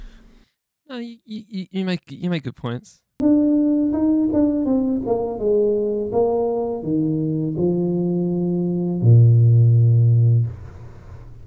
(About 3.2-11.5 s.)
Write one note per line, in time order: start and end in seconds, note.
3.20 3.92 D4
3.93 4.29 D#4
4.32 4.65 D4
4.65 5.01 C4
5.06 5.39 A#3
5.39 6.11 G#3
6.12 6.82 A#3
6.82 7.55 D#3
7.57 9.01 F3
9.02 10.46 A#2